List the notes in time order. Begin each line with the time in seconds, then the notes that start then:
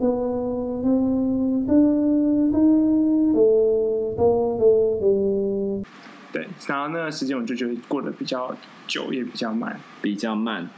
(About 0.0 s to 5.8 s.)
0.00 B3
0.83 C4
1.68 D4
2.52 D#4
3.33 A3
4.17 A#3
4.58 A3
5.00 G3